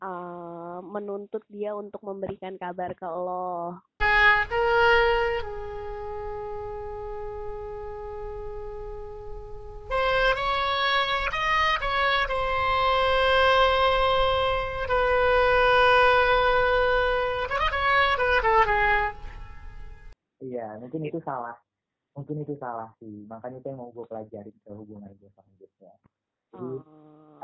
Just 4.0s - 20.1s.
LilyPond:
\new Staff \with { instrumentName = "oboe" } { \time 4/4 \tempo 4 = 127 gis'4 ais'2 gis'4~ | gis'1~ | gis'1~ | gis'8 c''4 cis''2 dis''8~ |
dis''8 cis''4 c''2~ c''8~ | c''2. b'4~ | b'1~ | b'8 cis''16 dis''16 cis''4 b'8 a'8 gis'4 | }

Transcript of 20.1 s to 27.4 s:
iya mungkin itu salah mungkin itu salah sih makanya itu yang mau gue pelajari ke hubungan gue selanjutnya jadi Oh.